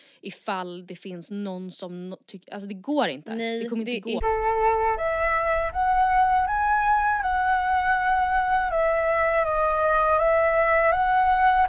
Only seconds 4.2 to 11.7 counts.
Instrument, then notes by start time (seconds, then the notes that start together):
flute
4.22 A4
4.97 E5
5.72 F#5
6.46 G#5
7.21 F#5
8.70 E5
9.45 D#5
10.19 E5
10.92 F#5